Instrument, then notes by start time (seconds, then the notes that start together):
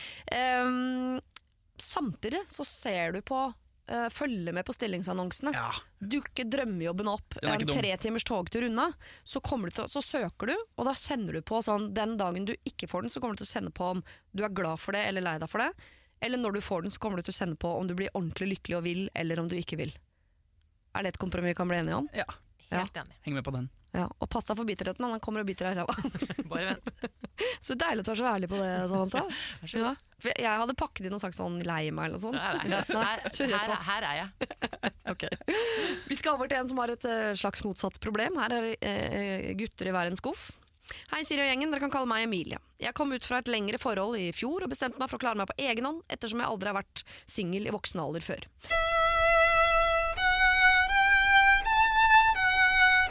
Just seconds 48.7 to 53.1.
violin
48.70 E5
50.16 F#5
50.88 G5
51.65 A5
52.35 F#5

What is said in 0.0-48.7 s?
Eh, samtidig så ser du på eh, Følger med på stillingsannonsene. Ja. Dukker drømmejobben opp en tre timers togtur unna, så, du til, så søker du, og da kjenner du på sånn Den dagen du ikke får den, så kommer du til å kjenne på om du er glad for det eller lei deg for det. Eller når du får den, så kommer du til å kjenne på om du blir ordentlig lykkelig og vil, eller om du ikke vil. Er det et kompromiss vi kan bli enige om? Ja, Helt enig. heng med på den. Ja, Og pass deg for bitterheten, han kommer og biter deg i ræva. Bare vent. så deilig at du er så ærlig på det, Samantha. Ja. For jeg hadde pakket inn og sagt sånn lei meg eller noe sånt. Nei, nei. Nei, Her, her, her er jeg. Ok. Vi skal over til en som har et eh, slags motsatt problem. Her er eh, gutter i hver en skuff. Hei, Siri og gjengen. Dere kan kalle meg Emilie. Jeg kom ut fra et lengre forhold i fjor og bestemte meg for å klare meg på egen hånd, ettersom jeg aldri har vært singel i voksen alder før.